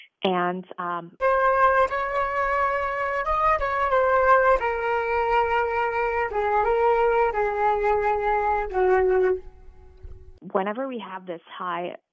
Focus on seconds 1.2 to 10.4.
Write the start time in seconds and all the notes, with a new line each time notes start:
1.20 C5
1.89 C#5
3.24 D#5
3.59 C#5
3.90 C5
4.59 A#4
6.31 G#4
6.64 A#4
7.32 G#4
8.68 F#4